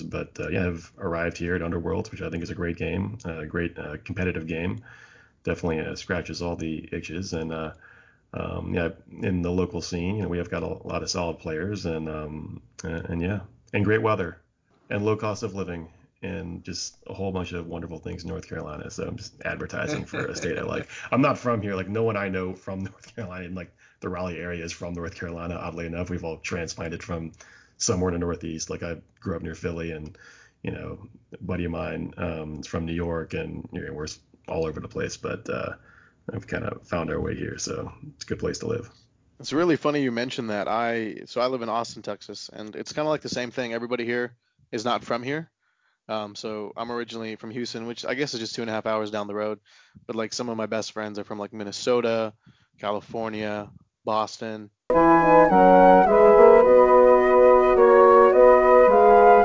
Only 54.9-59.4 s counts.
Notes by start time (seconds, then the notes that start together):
54.90 E3 E4 B4 G#5
55.21 D#4
55.48 F#3 C#4 A#4 F#5
56.04 G#3 G#4 B4 E5
56.36 A#3
56.63 B3 F#4 D#5
57.75 A#3 C#5
58.32 B3 B4 D#5
58.86 G#3 G#4 F5